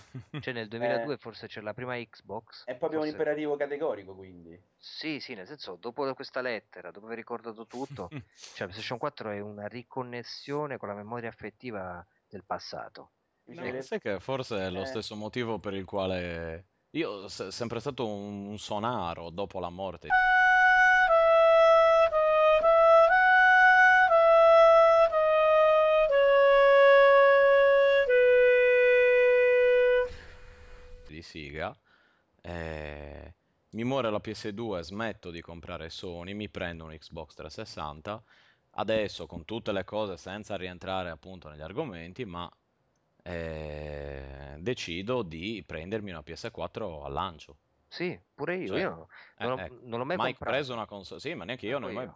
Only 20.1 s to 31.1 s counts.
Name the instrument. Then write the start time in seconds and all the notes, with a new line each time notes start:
clarinet
20.10 F#5
21.08 E5
22.11 D#5
22.61 E5
23.09 F#5
24.09 E5
25.10 D#5
26.09 C#5
28.07 B4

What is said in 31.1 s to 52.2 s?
di Siga. eh, mi muore la PS2, smetto di comprare Sony, mi prendo un Xbox 360. Adesso con tutte le cose, senza rientrare appunto negli argomenti, ma eh, decido di prendermi una PS4 al lancio. Sì, pure io, Cioè, io non, Eh, ho, ecco, non l'ho mai mai preso una console, sì, ma neanche io non ho mai, io.